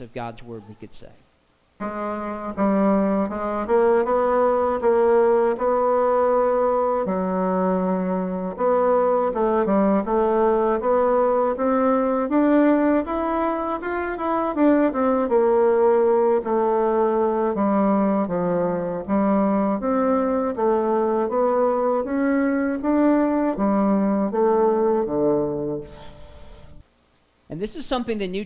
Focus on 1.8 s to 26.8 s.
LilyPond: \new Staff \with { instrumentName = "bassoon" } { \time 4/4 \tempo 4 = 80 gis4 g4 gis8 ais8 b4 | ais4 b2 fis4~ | fis4 b4 a8 g8 a4 | b4 c'4 d'4 e'4 |
f'8 e'8 d'8 c'8 ais4. a8~ | a4 g4 f4 g4 | c'4 a4 b4 cis'4 | d'4 g4 a4 d4 | }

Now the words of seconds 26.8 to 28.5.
And this is something the New